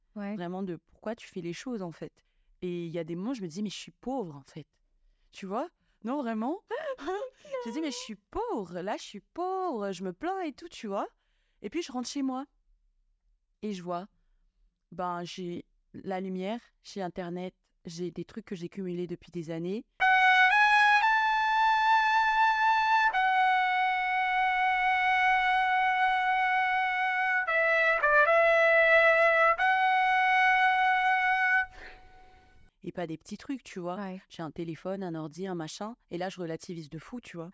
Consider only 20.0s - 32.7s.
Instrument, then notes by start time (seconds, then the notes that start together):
trumpet
20.00 F#5
20.50 G#5
21.01 A5
23.13 F#5
27.46 E5
28.01 D5
28.26 E5
29.58 F#5